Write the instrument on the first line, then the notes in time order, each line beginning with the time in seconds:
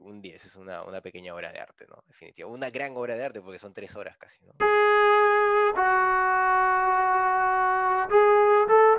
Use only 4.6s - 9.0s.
trombone
4.60 G#4
5.76 F#4
8.09 G#4
8.68 A4